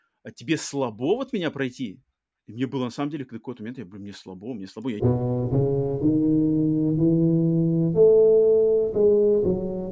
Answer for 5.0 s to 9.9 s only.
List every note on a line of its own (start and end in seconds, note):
5.02 5.51 B2
5.51 6.00 C#3
6.00 6.97 D#3
6.97 7.94 E3
7.94 8.93 A3
8.93 9.43 G#3
9.44 9.91 F#3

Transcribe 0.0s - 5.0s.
а тебе слабо вот меня пройти? И мне было на самом деле какой-то момент, я, блин, мне слабо, мне слабо, я